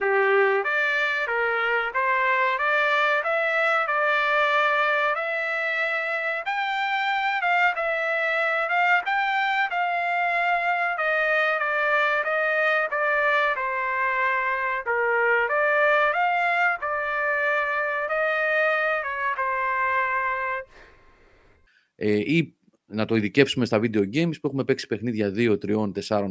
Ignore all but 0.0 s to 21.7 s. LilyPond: \new Staff \with { instrumentName = "trumpet" } { \time 4/4 \tempo 4 = 93 g'4 d''4 ais'4 c''4 | d''4 e''4 d''2 | e''2 g''4. f''8 | e''4. f''8 g''4 f''4~ |
f''4 dis''4 d''4 dis''4 | d''4 c''2 ais'4 | d''4 f''4 d''2 | dis''4. cis''8 c''2 | }